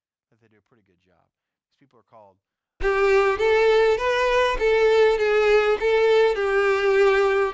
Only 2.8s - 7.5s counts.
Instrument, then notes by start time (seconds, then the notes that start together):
violin
2.82 G4
3.38 A4
3.97 B4
4.59 A4
5.18 G#4
5.79 A4
6.35 G4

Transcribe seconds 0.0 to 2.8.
that they do a pretty good job. These people are called